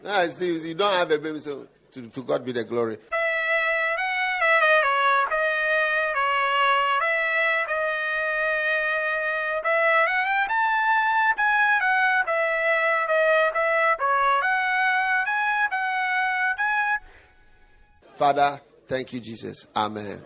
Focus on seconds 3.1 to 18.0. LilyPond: \new Staff \with { instrumentName = "trumpet" } { \time 4/4 \tempo 4 = 138 e''2 fis''4 e''8 dis''8 | cis''4 dis''2 cis''4~ | cis''4 e''4. dis''4.~ | dis''2. e''4 |
fis''8 g''8 a''2 gis''4 | fis''4 e''2 dis''4 | e''4 cis''4 fis''2 | gis''4 fis''2 gis''4 | }